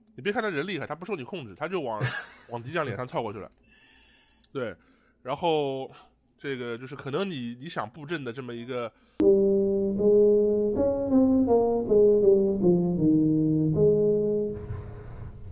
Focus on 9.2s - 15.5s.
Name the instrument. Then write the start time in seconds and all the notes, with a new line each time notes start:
tuba
9.20 G3
9.98 G#3
10.75 C#4
11.10 C4
11.47 A#3
11.88 G#3
12.22 G3
12.62 F3
12.97 D#3
13.75 G#3